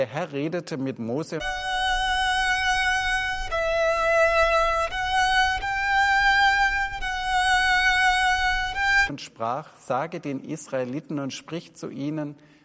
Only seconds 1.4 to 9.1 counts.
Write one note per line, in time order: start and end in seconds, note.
1.40 3.49 F#5
3.51 4.90 E5
4.90 5.60 F#5
5.61 7.00 G5
7.00 8.74 F#5
8.74 9.09 G5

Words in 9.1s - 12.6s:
und sprach, sage den Israeliten und sprich zu ihnen,